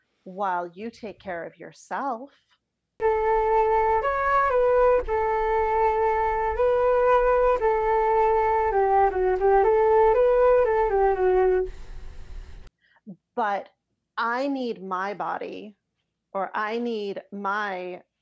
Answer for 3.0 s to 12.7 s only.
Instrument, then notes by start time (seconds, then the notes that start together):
flute
3.00 A4
4.02 C#5
4.50 B4
5.07 A4
6.56 B4
7.60 A4
8.71 G4
9.10 F#4
9.39 G4
9.63 A4
10.14 B4
10.65 A4
10.90 G4
11.14 F#4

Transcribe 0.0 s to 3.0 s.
while you take care of yourself.